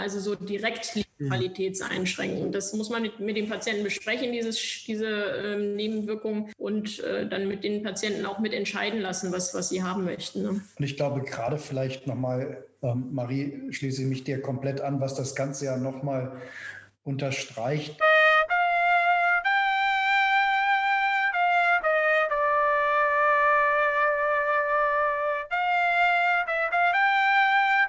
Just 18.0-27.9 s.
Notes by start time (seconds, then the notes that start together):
18.00 D#5
18.49 F5
19.44 G5
21.32 F5
21.82 D#5
22.29 D5
25.50 F5
26.46 E5
26.71 F5
26.93 G5